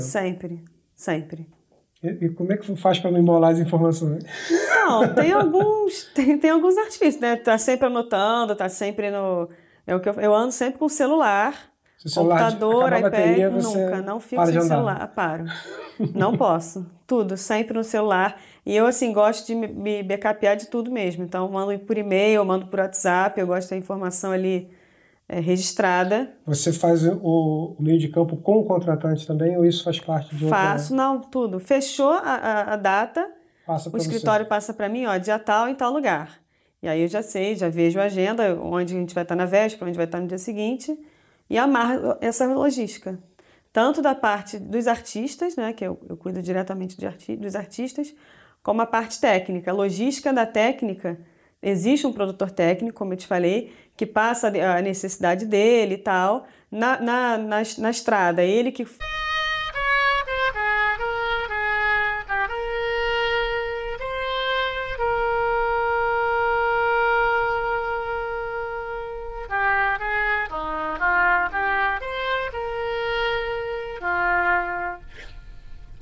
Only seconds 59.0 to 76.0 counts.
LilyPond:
\new Staff \with { instrumentName = "oboe" } { \time 4/4 \tempo 4 = 120 dis''4. cis''4 c''8 gis'4 | ais'4 gis'4. g'8 ais'4~ | ais'2 c''2 | ais'1~ |
ais'1~ | ais'4 g'4 gis'4 dis'4 | f'4 g'4 c''4 ais'4~ | ais'2 f'2 | }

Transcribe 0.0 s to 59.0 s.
Sempre, sempre. E, e como é que faz para não embolar as informações? Não, tem alguns, tem, tem alguns artifícios, né? Tá sempre anotando, tá sempre no. É o que eu, eu ando sempre com o celular computador, iPad, bateria, nunca, não fico sem celular, paro. não posso. Tudo, sempre no celular. E eu, assim, gosto de me backupear de tudo mesmo. Então, mando por e-mail, mando por WhatsApp, eu gosto da informação ali é, registrada. Você faz o, o, meio de campo com o contratante também, ou isso faz parte de outra... Faço, não, tudo. Fechou a, a, a data, o escritório você. passa para mim, ó, dia tal em tal lugar. E aí eu já sei, já vejo a agenda, onde a gente vai estar na véspera, onde vai estar no dia seguinte e amarra essa logística. Tanto da parte dos artistas, né, que eu, eu cuido diretamente arti dos artistas, como a parte técnica. A logística da técnica, existe um produtor técnico, como eu te falei, que passa a necessidade dele e tal. Na, na, na, na estrada, ele que